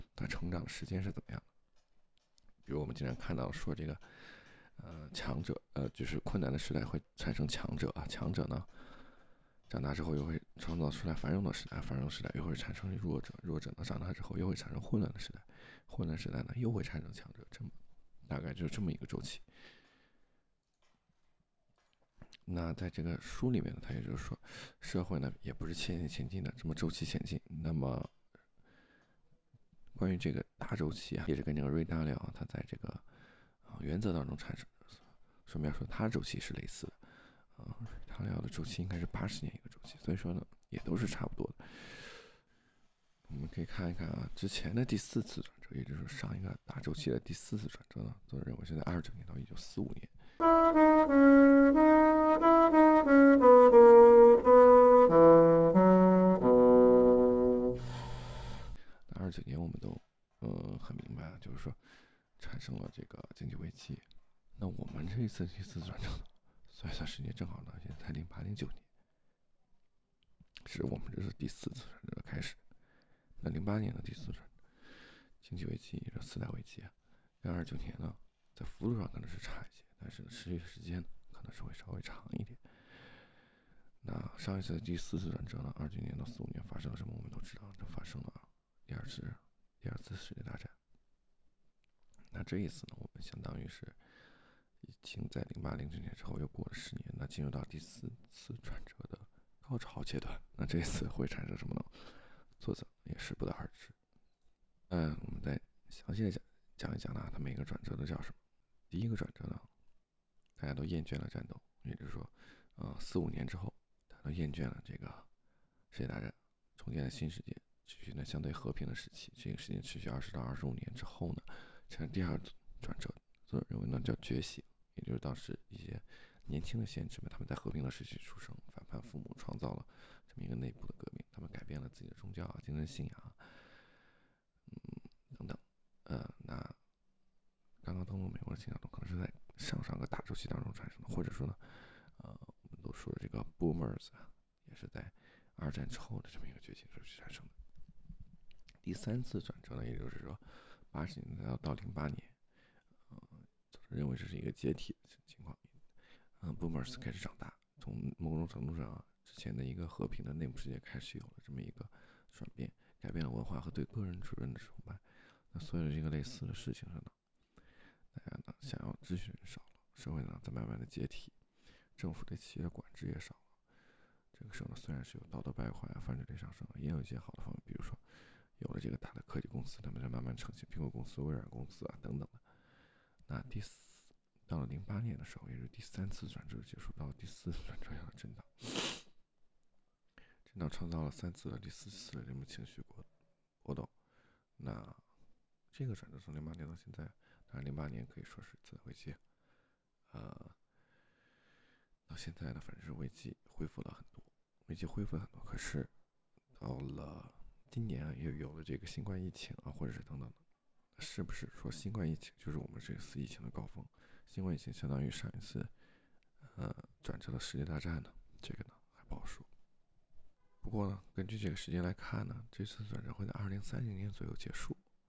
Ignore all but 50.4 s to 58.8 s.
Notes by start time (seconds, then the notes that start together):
50.40 E4
50.73 D#4
51.07 C#4
51.73 D#4
52.40 E4
52.71 D#4
53.04 C#4
53.39 B3
53.70 A#3
54.43 B3
55.08 E3
55.72 F#3
56.40 B2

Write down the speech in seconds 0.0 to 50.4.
他成长的时间是怎么样的。比如我们经常看到说这个。呃，强者，呃，就是困难的时代会产生强者啊，强者呢，长大之后又会创造出来繁荣的时代，繁荣时代又会产生弱者，弱者呢，长大之后又会产生混乱的时代，混乱时代呢，又会产生强者，这么大概就是这么一个周期。那在这个书里面呢，他也就是说，社会呢也不是前前进的这么周期前进。那么，关于这个大周期啊，也是跟这个瑞达聊，他在这个。原则当中产生，顺便说它周期是类似的，啊，它聊的周期应该是八十年一个周期，所以说呢，也都是差不多的。我们可以看一看啊，之前的第四次转折，也就是上一个大周期的第四次转折呢，作者认为是在二十九年到一九四五年。